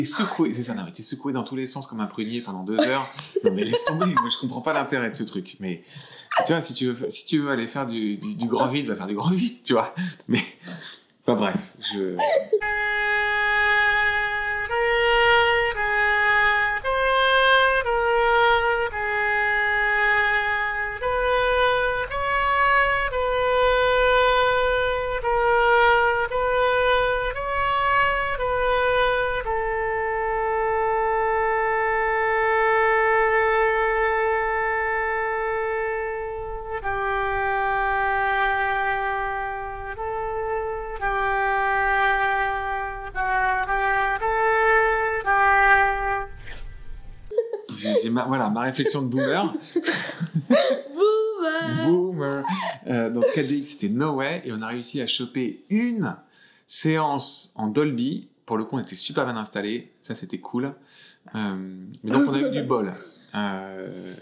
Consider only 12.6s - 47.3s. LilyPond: \new Staff \with { instrumentName = "oboe" } { \time 4/4 \tempo 4 = 57 gis'2 ais'4 gis'4 | c''4 ais'4 gis'2 | b'4 cis''4 b'2 | ais'4 b'4 cis''4 b'4 |
a'1~ | a'2. g'4~ | g'2 a'4 g'4~ | g'4 fis'8 g'8 a'4 g'4 | }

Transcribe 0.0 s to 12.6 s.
secoué, c'est ça, non, mais t'es secoué dans tous les sens comme un prunier pendant deux heures. Non, mais laisse tomber, moi je comprends pas l'intérêt de ce truc. Mais, tu vois, si tu veux, si tu veux aller faire du, du, du grand vide, va faire du grand vide, tu vois. Mais, enfin bref, je,